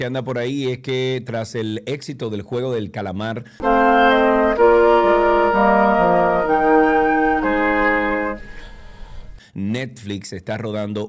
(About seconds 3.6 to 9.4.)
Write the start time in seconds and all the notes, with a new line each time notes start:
3.60 A3 C4 C5 F5
4.10 D#5
4.56 A#3 F4 A#4 D5
5.03 G#3
5.52 G3 A#3 D#5
5.97 F3
6.44 D#3 D#4 G5
7.42 G#3 G#4 C5